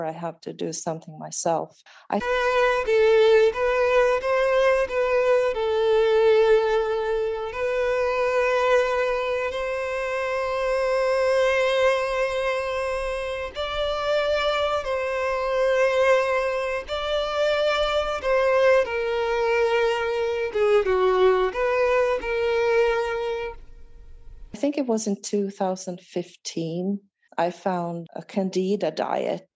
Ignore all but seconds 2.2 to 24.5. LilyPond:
\new Staff \with { instrumentName = "violin" } { \time 4/4 \tempo 4 = 90 b'4 a'4 b'4 c''4 | b'4 a'2. | b'2. c''4~ | c''1~ |
c''4 d''2 c''4~ | c''2 d''2 | c''4 ais'2~ ais'8 gis'8 | fis'4 b'4 ais'2 | }